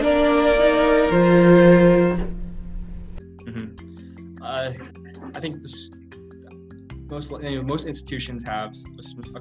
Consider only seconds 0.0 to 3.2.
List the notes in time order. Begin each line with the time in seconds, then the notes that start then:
0.00 A#3 D4 A#4 D5
0.58 D#4
1.10 F3 F4 C5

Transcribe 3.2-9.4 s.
Mm-hmm. Uh, I think this most you know, most institutions have a, a